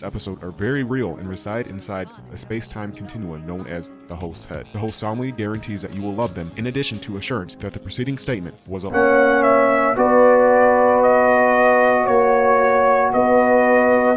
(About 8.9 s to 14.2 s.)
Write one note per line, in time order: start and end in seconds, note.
8.90 9.96 A#3
8.90 9.95 C#4
8.90 9.96 C#5
8.90 9.43 F#5
9.43 9.95 E5
9.95 12.07 B3
9.95 14.17 F#4
9.95 12.03 B4
9.95 11.02 D5
11.02 12.06 D#5
12.03 13.12 A#3
12.03 13.09 C#5
12.03 13.11 C#5
13.13 14.17 B3
13.13 14.17 B4
13.13 14.17 D#5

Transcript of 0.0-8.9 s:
episode are very real and reside inside a space-time continuum known as the host's head. The host solemnly guarantees that you will love them in addition to assurance that the preceding statement was a